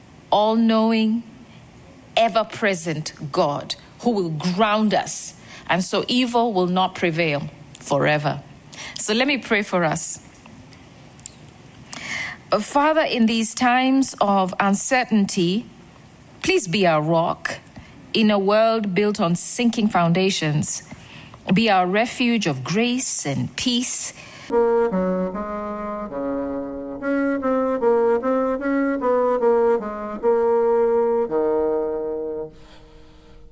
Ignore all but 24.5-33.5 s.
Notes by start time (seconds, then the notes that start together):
24.50 A#3
24.90 F#3
25.33 G#3
26.09 C#3
27.00 C#4
27.41 C4
27.80 A#3
28.21 C4
28.58 C#4
29.00 B3
29.39 A#3
29.79 G#3
30.21 A#3
31.28 D#3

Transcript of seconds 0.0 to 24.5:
all knowing, ever present God who will ground us. And so evil will not prevail forever. So let me pray for us. Uh, Father, in these times of uncertainty, please be our rock in a world built on sinking foundations. Be our refuge of grace and peace